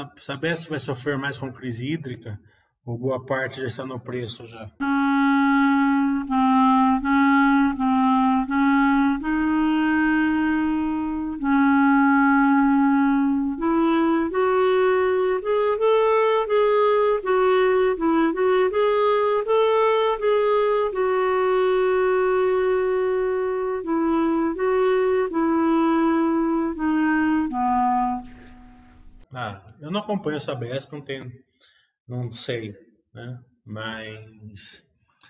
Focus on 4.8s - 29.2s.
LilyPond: \new Staff \with { instrumentName = "clarinet" } { \time 4/4 \tempo 4 = 82 cis'2 c'4 cis'4 | c'4 cis'4 dis'2~ | dis'4 cis'2. | e'4 fis'4. gis'8 a'4 |
gis'4 fis'4 e'8 fis'8 gis'4 | a'4 gis'4 fis'2~ | fis'2 e'4 fis'4 | e'2 dis'4 b4 | }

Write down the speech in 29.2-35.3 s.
Ah, eu não acompanho essa Sabesp, não tenho, não sei, né? Mas